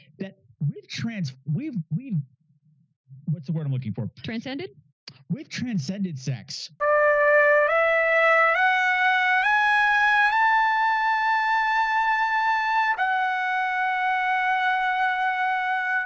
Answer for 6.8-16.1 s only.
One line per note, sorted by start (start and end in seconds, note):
6.80 7.68 D5
7.68 8.54 E5
8.54 9.43 F#5
9.43 10.31 G#5
10.31 12.95 A5
12.97 16.06 F#5